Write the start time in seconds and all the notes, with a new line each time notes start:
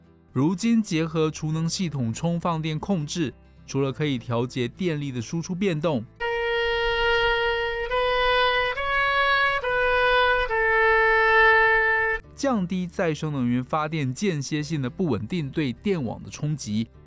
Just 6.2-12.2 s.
6.20 A#4
7.89 B4
8.75 C#5
9.62 B4
10.48 A4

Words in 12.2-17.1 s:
降低再生能源发电间歇性的不稳定对电网的冲击，